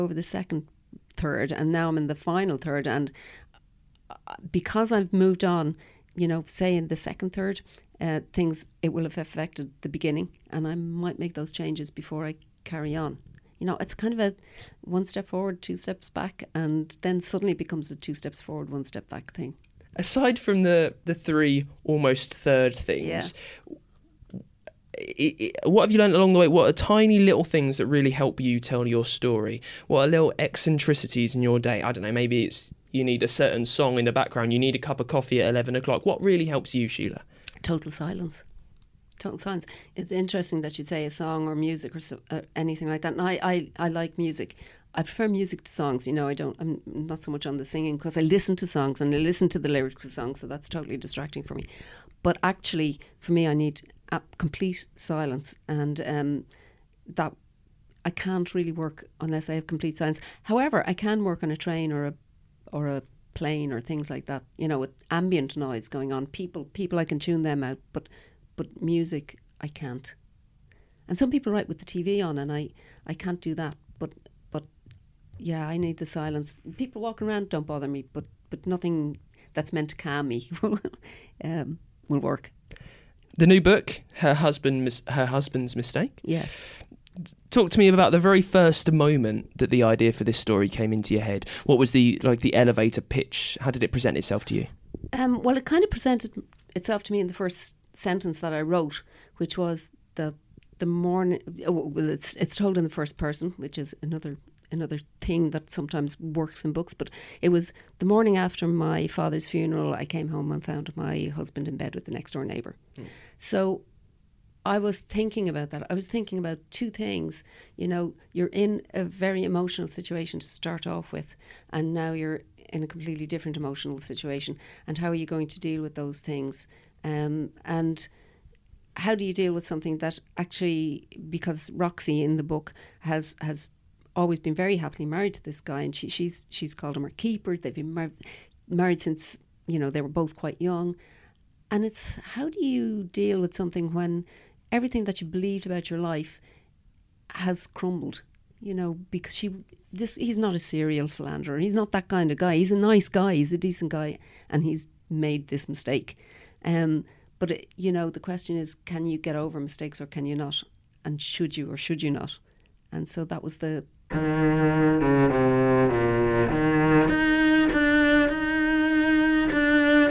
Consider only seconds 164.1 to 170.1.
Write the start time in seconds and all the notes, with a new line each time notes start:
164.13 D#3
165.01 C#3
165.29 C3
165.89 A#2
166.49 D#3
167.08 D#4
167.72 D4
168.29 D#4
169.51 D4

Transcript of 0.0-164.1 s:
over the second third and now I'm in the final third and uh, because I've moved on, you know, say in the second third, uh, things it will have affected the beginning and I might make those changes before I carry on. You know, it's kind of a one step forward, two steps back, and then suddenly it becomes a two steps forward, one step back thing. Aside from the, the three almost third things, i i what have you learned along the way? What are tiny little things that really help you tell your story? What are little eccentricities in your day? I don't know, maybe it's you need a certain song in the background, you need a cup of coffee at 11 o'clock. What really helps you, Sheila? Total silence. Total silence. It's interesting that you'd say a song or music or so, uh, anything like that. And I, I, I like music. I prefer music to songs. You know, I don't. I'm not so much on the singing because I listen to songs and I listen to the lyrics of songs, so that's totally distracting for me. But actually, for me, I need a complete silence, and um, that I can't really work unless I have complete silence. However, I can work on a train or a or a plane or things like that. You know, with ambient noise going on. People, people, I can tune them out, but but music, I can't. And some people write with the TV on, and I I can't do that. But but yeah, I need the silence. People walking around don't bother me, but but nothing that's meant to calm me um, will work. The new book, her husband, mis- her husband's mistake. Yes. Talk to me about the very first moment that the idea for this story came into your head. What was the like the elevator pitch? How did it present itself to you? Um, well, it kind of presented itself to me in the first sentence that I wrote, which was the the morning. oh, Well, it's it's told in the first person, which is another another thing that sometimes works in books. But it was the morning after my father's funeral. I came home and found my husband in bed with the next door neighbour. So I was thinking about that. I was thinking about two things. You know, you're in a very emotional situation to start off with, and now you're in a completely different emotional situation. And how are you going to deal with those things? Um, and how do you deal with something that actually, because Roxy in the book has has always been very happily married to this guy, and she, she's she's called him her keeper. They've been mar- married since you know they were both quite young, and it's how do you deal with something when everything that you believed about your life has crumbled? You know, because she this he's not a serial philanderer. He's not that kind of guy. He's a nice guy. He's a decent guy, and he's made this mistake. Um, but it, you know, the question is, can you get over mistakes or can you not? And should you or should you not? And so that was the